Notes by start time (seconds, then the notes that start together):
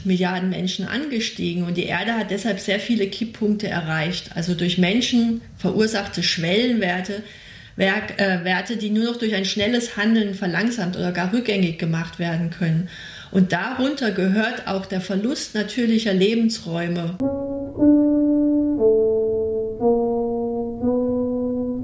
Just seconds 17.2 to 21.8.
17.20 C#4
17.78 D4
18.78 A3
19.79 A#3
20.81 B3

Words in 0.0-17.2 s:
Milliarden Menschen angestiegen und die Erde hat deshalb sehr viele Kipppunkte erreicht. Also durch Menschen verursachte Schwellenwerte, Werk, äh, Werte, die nur noch durch ein schnelles Handeln verlangsamt oder gar rückgängig gemacht werden können. Und darunter gehört auch der Verlust natürlicher Lebensräume